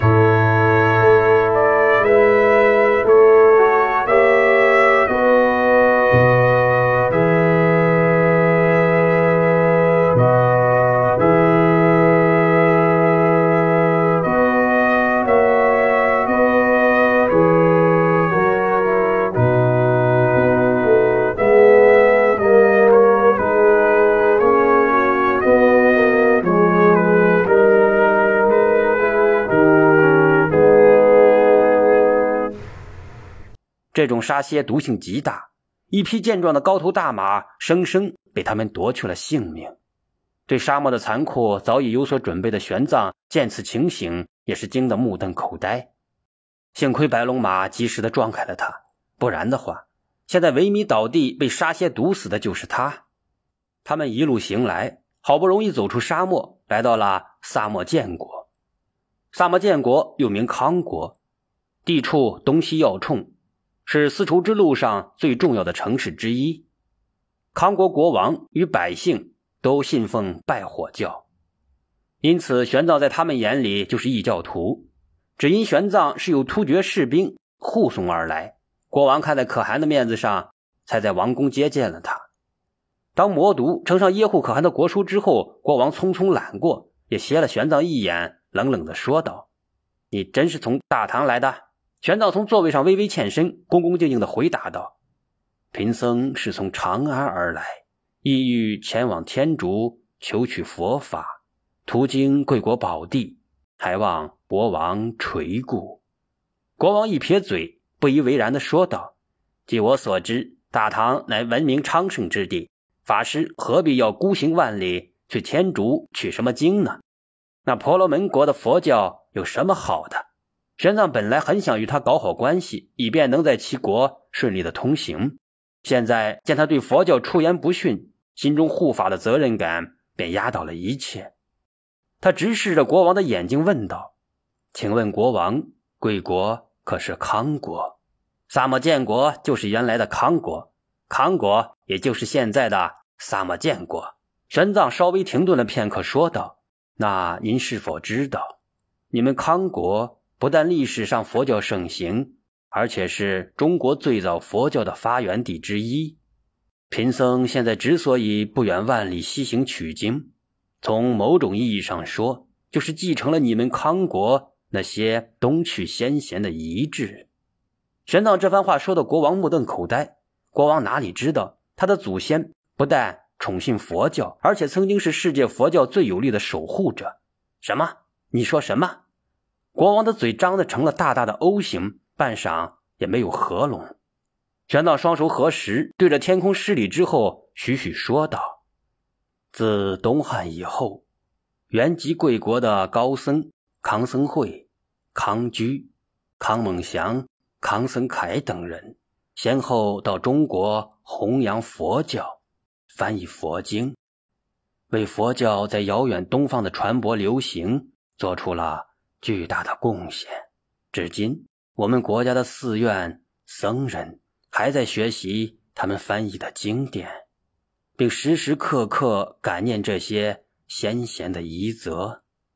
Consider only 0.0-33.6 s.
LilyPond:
<<
  \new Staff \with { instrumentName = "trumpet" } { \time 4/4 \tempo 4 = 59 cis''4. d''8 e''4 cis''4 | e''4 dis''2 e''4~ | e''2 dis''4 e''4~ | e''2 dis''4 e''4 |
dis''4 cis''2 b'4~ | b'4 e''4 dis''8 cis''8 b'4 | cis''4 dis''4 cis''8 b'8 ais'4 | b'4 ais'4 gis'2 | }
  \new Staff \with { instrumentName = "horn" } { \time 4/4 a'2 b'4 a'4 | cis''4 b'2.~ | b'1~ | b'2. cis''4 |
b'2 ais'4 fis'4~ | fis'4 gis'4 ais'4 gis'4~ | gis'8 fis'4. gis'4 ais'4~ | ais'8 gis'8 g'4 dis'2 | }
  \new Staff \with { instrumentName = "trombone" } { \time 4/4 e'2.~ e'8 fis'8 | g'4 fis'2 gis'4~ | gis'2 fis'4 gis'4~ | gis'2 fis'2~ |
fis'4 gis'4 fis'8 e'8 dis'4~ | dis'4 b4 ais4 dis'4 | cis'4 b8 ais8 gis4 dis'4~ | dis'8 e'8 dis'8 cis'8 b2 | }
  \new Staff \with { instrumentName = "tuba" } { \time 4/4 a,4 a4 gis4 a4 | ais4 b4 b,4 e4~ | e2 b,4 e4~ | e2 b4 ais4 |
b4 e4 fis4 b,4 | b8 a8 gis4 g4 gis4 | ais4 b4 f4 g4 | gis4 dis4 gis2 | }
>>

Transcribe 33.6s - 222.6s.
这种沙蝎毒性极大，一匹健壮的高头大马生生。被他们夺去了性命，对沙漠的残酷早已有所准备的玄奘见此情形，也是惊得目瞪口呆。幸亏白龙马及时的撞开了他，不然的话，现在萎靡倒地、被沙蝎毒死的就是他。他们一路行来，好不容易走出沙漠，来到了萨摩建国。萨摩建国又名康国，地处东西要冲，是丝绸之路上最重要的城市之一。康国国王与百姓都信奉拜火教，因此玄奘在他们眼里就是异教徒。只因玄奘是有突厥士兵护送而来，国王看在可汗的面子上，才在王宫接见了他。当魔毒呈上耶护可汗的国书之后，国王匆匆揽过，也斜了玄奘一眼，冷冷的说道：“你真是从大唐来的？”玄奘从座位上微微欠身，恭恭敬敬的回答道。贫僧是从长安而来，意欲前往天竺求取佛法，途经贵国宝地，还望国王垂顾。国王一撇嘴，不以为然的说道：“据我所知，大唐乃文明昌盛之地，法师何必要孤行万里去天竺取什么经呢？那婆罗门国的佛教有什么好的？”玄奘本来很想与他搞好关系，以便能在其国顺利的通行。现在见他对佛教出言不逊，心中护法的责任感便压倒了一切。他直视着国王的眼睛问道：“请问国王，贵国可是康国？萨摩建国就是原来的康国，康国也就是现在的萨摩建国。”玄奘稍微停顿了片刻，说道：“那您是否知道，你们康国不但历史上佛教盛行？”而且是中国最早佛教的发源地之一。贫僧现在之所以不远万里西行取经，从某种意义上说，就是继承了你们康国那些东去先贤的遗志。玄奘这番话说的国王目瞪口呆。国王哪里知道，他的祖先不但宠信佛教，而且曾经是世界佛教最有力的守护者。什么？你说什么？国王的嘴张的成了大大的 O 型。半晌也没有合拢，玄奘双手合十，对着天空施礼之后，徐徐说道：“自东汉以后，原籍贵国的高僧康僧会、康居、康猛祥、康僧凯等人，先后到中国弘扬佛教，翻译佛经，为佛教在遥远东方的传播流行做出了巨大的贡献。至今。”我们国家的寺院僧人还在学习他们翻译的经典，并时时刻刻感念这些先贤的遗泽。